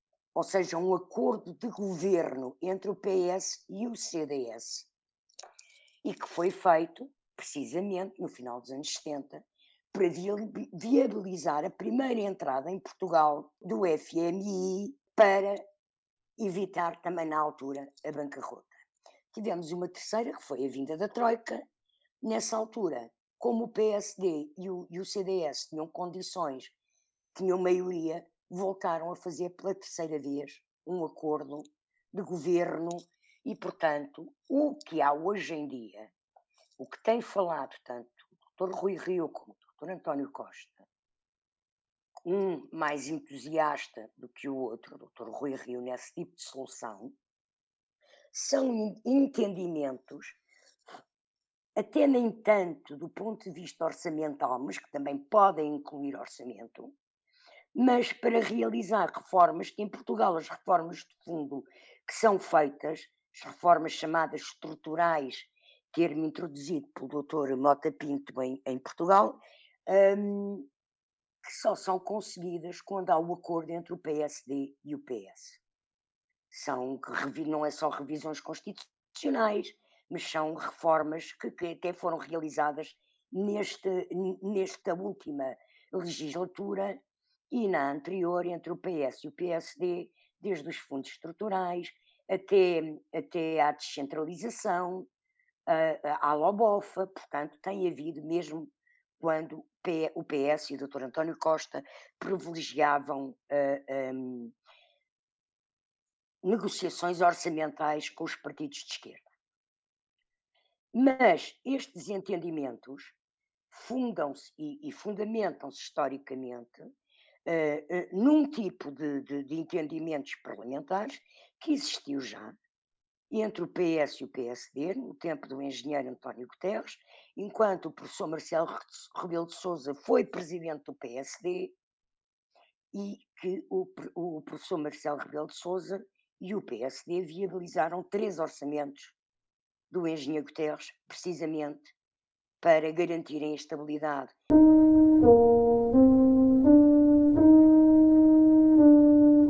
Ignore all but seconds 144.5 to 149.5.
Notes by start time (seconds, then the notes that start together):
144.50 D#4
145.22 A#3
145.93 C4
146.63 D4
147.36 D#4
148.77 D4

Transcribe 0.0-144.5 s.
ou seja, um acordo de governo entre o PS e o CDS, e que foi feito precisamente no final dos anos 70 para viabilizar a primeira entrada em Portugal do FMI para evitar também na altura a bancarrota. Tivemos uma terceira, que foi a vinda da Troika. Nessa altura, como o PSD e o, e o CDS tinham condições, tinham maioria, voltaram a fazer pela terceira vez um acordo de governo e, portanto, o que há hoje em dia, o que tem falado tanto o Dr. Rui Rio como o Dr. António Costa, um mais entusiasta do que o outro, o Dr. Rui Rio, nesse tipo de solução, são entendimentos, até nem tanto do ponto de vista orçamental, mas que também podem incluir orçamento, mas para realizar reformas, que em Portugal as reformas de fundo que são feitas, as reformas chamadas estruturais, termo introduzido pelo Dr. Mota Pinto em, em Portugal, um, que só são conseguidas quando há o acordo entre o PSD e o PS. São, não é só revisões constitucionais, mas são reformas que, que até foram realizadas neste, nesta última legislatura e na anterior entre o PS e o PSD, desde os fundos estruturais até, até à descentralização, à Lobofa, portanto, tem havido mesmo quando o PS e o Dr. António Costa privilegiavam uh, um, negociações orçamentais com os partidos de esquerda. Mas estes entendimentos fundam-se e, e fundamentam-se historicamente uh, num tipo de, de, de entendimentos parlamentares que existiu já entre o PS e o PSD, no tempo do engenheiro António Guterres, enquanto o professor Marcelo Rebelo de Sousa foi presidente do PSD e que o, o professor Marcelo Rebelo de Sousa e o PSD viabilizaram três orçamentos do engenheiro Guterres, precisamente para garantirem a estabilidade